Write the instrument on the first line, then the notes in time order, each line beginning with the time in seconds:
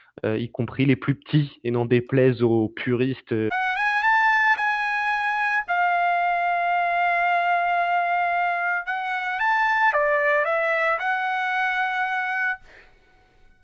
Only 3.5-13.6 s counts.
trumpet
3.50 F#5
3.76 G#5
4.03 A5
4.56 G#5
5.67 F5
8.86 F#5
9.39 A5
9.93 D5
10.44 E5
10.99 F#5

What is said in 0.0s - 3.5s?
y compris les plus petits, et n'en déplaise aux puristes